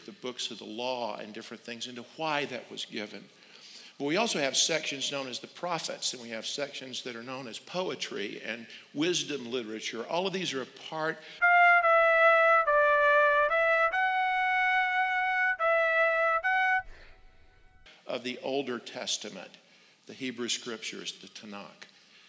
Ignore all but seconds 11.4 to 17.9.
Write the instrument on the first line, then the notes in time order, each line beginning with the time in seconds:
trumpet
11.40 F5
11.82 E5
12.65 D5
13.49 E5
13.91 F#5
15.58 E5
16.42 F#5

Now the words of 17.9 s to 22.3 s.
of the Older Testament, the Hebrew Scriptures, the Tanakh.